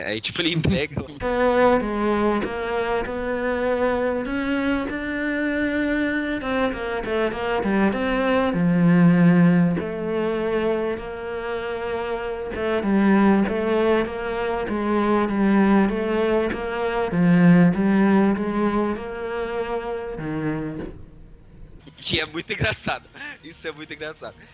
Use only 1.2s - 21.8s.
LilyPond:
\new Staff \with { instrumentName = "cello" } { \time 4/4 \tempo 4 = 98 b4 gis4 ais4 b4~ | b4 cis'4 d'2~ | d'8 c'8 ais8 a8 ais8 g8 c'4 | f2 a2 |
ais2~ ais8 a8 g4 | a4 ais4 gis4 g4 | a4 ais4 f4 g4 | gis4 ais2 dis4 | }